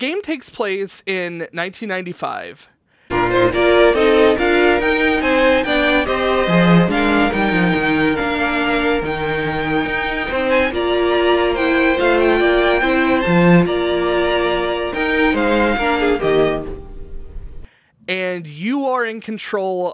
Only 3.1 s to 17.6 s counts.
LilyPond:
<<
  \new Staff \with { instrumentName = "violin" } { \time 4/4 \tempo 4 = 142 ais'8 c''8 d''4 dis''4 f''4 | g''4 gis''4 g''4 dis''4~ | dis''4 f''4 g''2 | f''2 g''2~ |
g''4. gis''8 ais''2 | g''4 f''8 g''2~ g''8 | a''4 ais''2. | g''4 f''2 dis''4 | }
  \new Staff \with { instrumentName = "violin" } { \time 4/4 f'4 ais'4 a'4 ais'4~ | ais'4 c''4 d''4 c''4~ | c''4 ais'2.~ | ais'1~ |
ais'4 c''4 d''2 | c''2 d''4 c''4~ | c''4 d''2. | ais'4 c''4 ais'8 gis'8 g'4 | }
  \new Staff \with { instrumentName = "viola" } { \time 4/4 d'8 dis'8 f'4 dis'4 f'4 | dis'2 d'4 g'4 | gis'4 d'4 dis'2 | d'2 dis'2~ |
dis'2 f'2 | e'4 f'2 e'4 | f'1 | dis'2 d'4 ais4 | }
  \new Staff \with { instrumentName = "cello" } { \time 4/4 ais,4 ais4 c'4 d'4 | dis'4 c'4 b4 c'4 | f4 gis4 g8 f8 dis4 | ais2 dis2 |
dis'4 c'4 ais2~ | ais4 a4 ais4 c'4 | f4 ais2. | dis'4 gis4 ais4 dis4 | }
>>